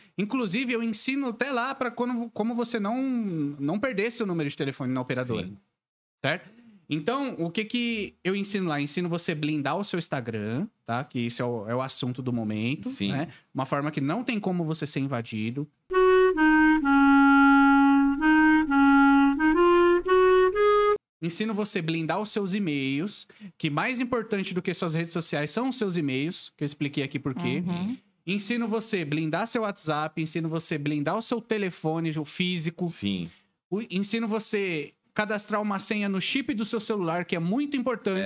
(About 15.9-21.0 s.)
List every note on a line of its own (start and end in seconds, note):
15.90 16.33 F#4
16.33 16.79 D#4
16.81 18.17 C#4
18.17 18.63 D#4
18.67 19.36 C#4
19.36 19.53 D#4
19.53 20.00 F4
20.05 20.51 F#4
20.52 20.96 G#4